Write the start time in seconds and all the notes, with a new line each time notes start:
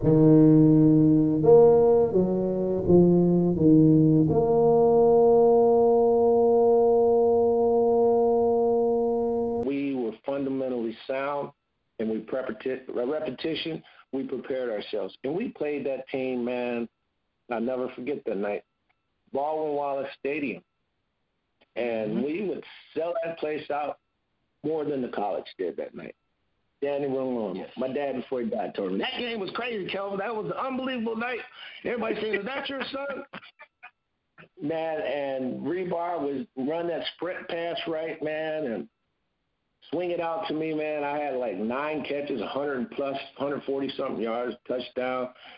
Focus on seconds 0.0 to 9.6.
0.03 D#3
1.42 A#3
2.12 F#3
2.87 F3
3.56 D#3
4.29 A#3